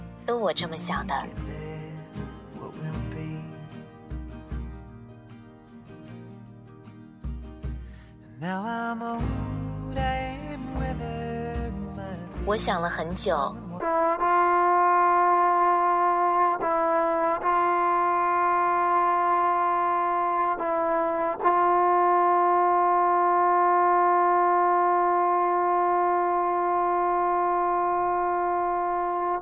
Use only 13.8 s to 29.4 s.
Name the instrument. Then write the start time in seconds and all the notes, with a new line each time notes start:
trombone
13.80 E4
14.19 F4
16.61 E4
17.41 F4
20.58 E4
21.43 F4